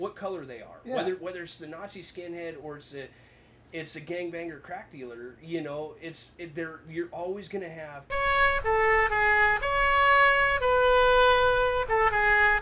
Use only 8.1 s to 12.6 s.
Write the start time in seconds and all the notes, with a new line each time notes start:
8.10 C#5
8.64 A4
9.10 G#4
9.61 C#5
10.60 B4
11.89 A4
12.11 G#4